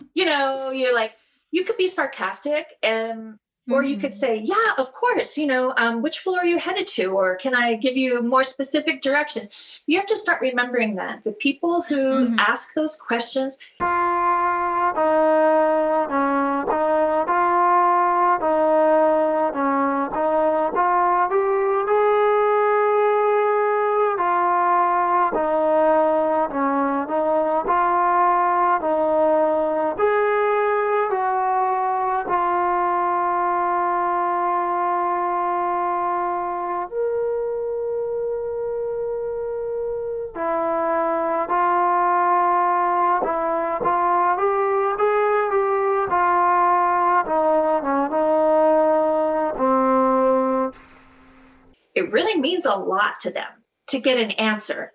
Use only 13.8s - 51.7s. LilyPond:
\new Staff \with { instrumentName = "trombone" } { \time 4/4 \tempo 4 = 52 f'4 dis'4 cis'8 dis'8 f'4 | dis'4 cis'8 dis'8 f'8 g'8 gis'4~ | gis'4 f'4 dis'4 cis'8 dis'8 | f'4 dis'4 gis'4 fis'4 |
f'1 | ais'2. e'4 | f'4. e'8 f'8 g'8 gis'8 g'8 | f'4 dis'8 cis'16 dis'4~ dis'16 c'4 | }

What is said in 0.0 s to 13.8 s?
You know, you're like, you could be sarcastic and Mm-hmm. Or you could mm-hmm. say, yeah, of course, you know, um, which floor are you headed to? Or can I give you more specific directions? You have to start remembering that the people who mm-hmm. ask those questions,